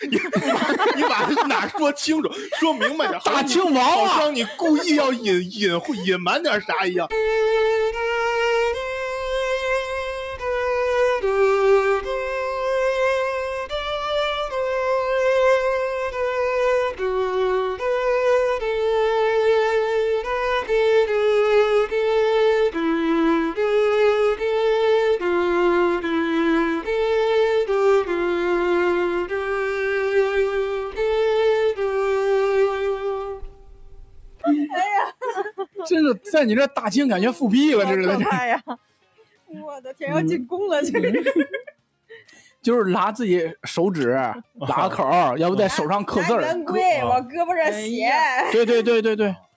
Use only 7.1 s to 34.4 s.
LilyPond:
\new Staff \with { instrumentName = "violin" } { \time 4/4 \tempo 4 = 73 a'4 ais'4 c''2 | b'4 g'4 c''2 | d''4 c''2 b'4 | fis'4 b'4 a'2 |
b'8 a'8 gis'4 a'4 e'4 | gis'4 a'4 f'4 e'4 | a'4 g'8 f'4. g'4~ | g'4 a'4 g'2 | }